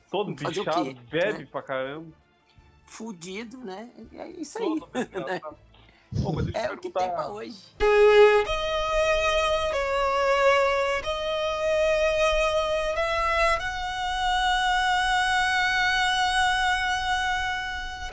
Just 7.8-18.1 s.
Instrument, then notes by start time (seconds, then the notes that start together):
violin
7.80 G#4
8.45 D#5
9.72 C#5
11.03 D#5
12.96 E5
13.59 F#5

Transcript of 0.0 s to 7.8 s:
Todo bichado, bebe né? pra caramba. Fudido, né? É isso aí. Né? Pô, é o que tem pra hoje.